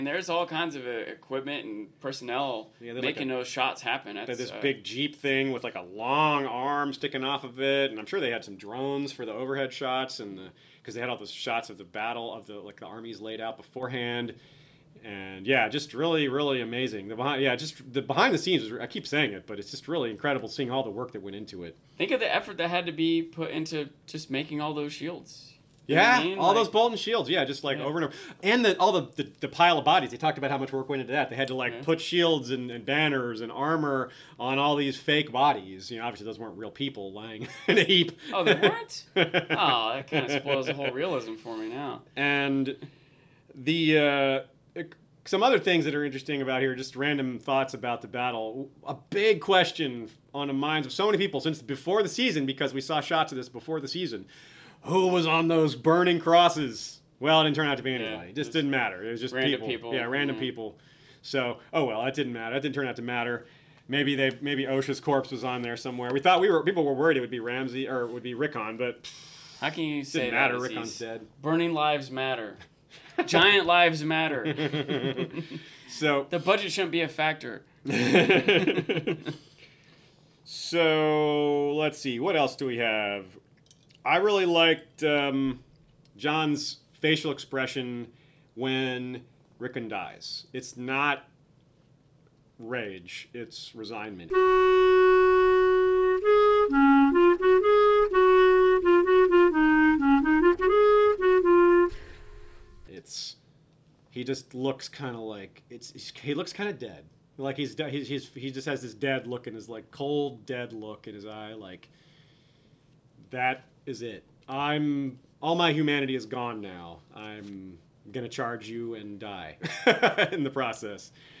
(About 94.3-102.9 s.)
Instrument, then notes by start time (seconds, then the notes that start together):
clarinet
94.30 F#4
96.21 G#4
96.68 C#4
97.11 F4
97.39 F#4
97.60 G#4
98.10 F#4
98.81 F4
99.03 F#4
99.28 F4
99.50 D#4
99.97 C#4
100.21 D#4
100.41 F4
100.59 F#4
100.68 G#4
101.18 F#4
101.41 F4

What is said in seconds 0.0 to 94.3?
There's all kinds of uh, equipment and personnel Yeah, there's like making a- those shots happen. That's, this uh, big Jeep thing with like a long arm sticking off of it, and I'm sure they had some drones for the overhead shots, and the because they had all those shots of the battle of the like the armies laid out beforehand, and yeah, just really really amazing. The behind yeah, just the behind the scenes. Was, I keep saying it, but it's just really incredible seeing all the work that went into it. Think of the effort that had to be put into just making all those shields. You Yeah, I mean? all Like- those Bolton shields. Yeah, just like Yeah. over and over, and the, all the, the the pile of bodies. They talked about how much work went into that. They had to like Yeah. put shields and, and banners and armor on all these fake bodies. You know, obviously those weren't real people lying in a heap. Oh, they weren't? oh, that kind of spoils the whole realism for me now. and the uh, some other things that are interesting about here, just random thoughts about the battle. A big question on the minds of so many people since before the season, because we saw shots of this before the season. Who was on those burning crosses? Well, it didn't turn out to be anybody. it just didn't matter. It was just random people. people. Yeah, random Yeah. people. So, oh well, that didn't matter. That didn't turn out to matter. Maybe they maybe Osha's corpse was on there somewhere. We thought we were people were worried it would be Ramsay or it would be Rickon, but How can you say didn't that? matter. Rickon's dead. Burning lives matter. Giant lives matter. So The budget shouldn't be a factor. so let's see. What else do we have? I really liked um, Jon's facial expression when Rickon dies. It's not rage. It's resignment.